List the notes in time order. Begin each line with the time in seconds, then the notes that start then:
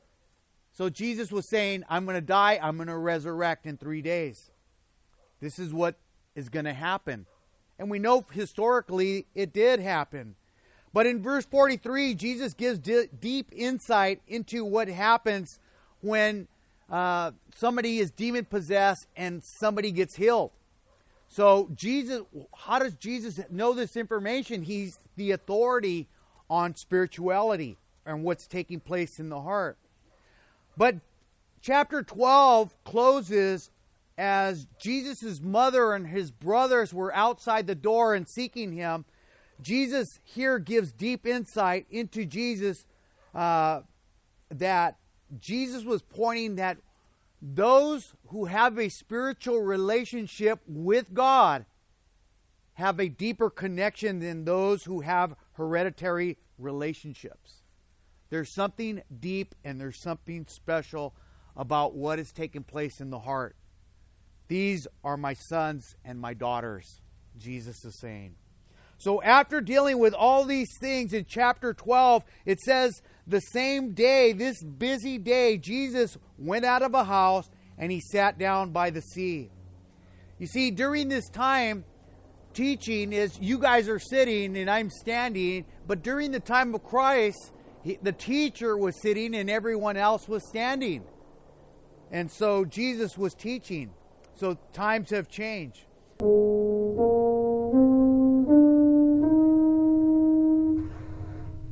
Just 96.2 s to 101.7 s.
96.20 G#3
96.97 A#3
97.71 C4
98.46 D4
99.22 D#4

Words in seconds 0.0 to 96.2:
So Jesus was saying, I'm going to die, I'm going to resurrect in three days. This is what is going to happen. And we know historically it did happen. But in verse 43, Jesus gives deep insight into what happens when uh, somebody is demon possessed and somebody gets healed. So, Jesus, how does Jesus know this information? He's the authority on spirituality and what's taking place in the heart. But chapter 12 closes as Jesus' mother and his brothers were outside the door and seeking him. Jesus here gives deep insight into Jesus uh, that Jesus was pointing that those who have a spiritual relationship with God have a deeper connection than those who have hereditary relationships. There's something deep and there's something special about what is taking place in the heart. These are my sons and my daughters, Jesus is saying. So, after dealing with all these things in chapter 12, it says the same day, this busy day, Jesus went out of a house and he sat down by the sea. You see, during this time, teaching is you guys are sitting and I'm standing, but during the time of Christ, he, the teacher was sitting and everyone else was standing. And so Jesus was teaching. So times have changed.